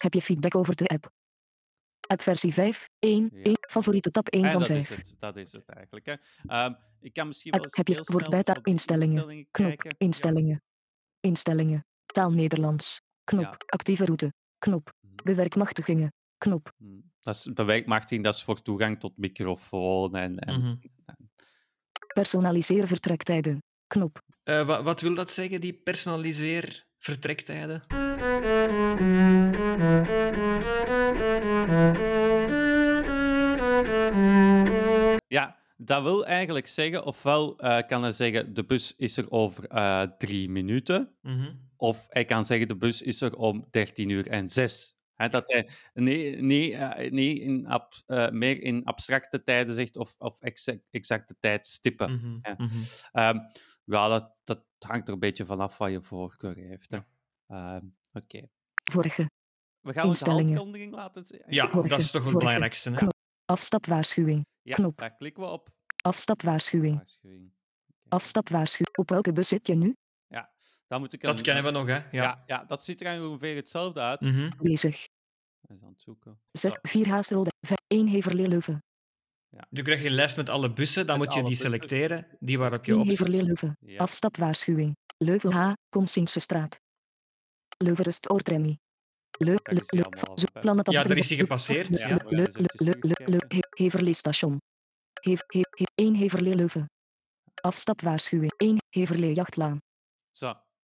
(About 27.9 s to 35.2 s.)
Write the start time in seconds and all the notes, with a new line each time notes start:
27.91 C#4
28.19 B3
28.42 A3
28.69 G#3
28.99 F#3
29.55 G#3
29.78 E3
30.06 A3
30.34 G#3
30.61 A#3
30.87 B3
31.18 A3
31.41 G#3
31.67 E3
31.97 A3
32.48 D4
33.06 C#4
33.58 B3
33.87 A3
34.12 G3
34.68 A3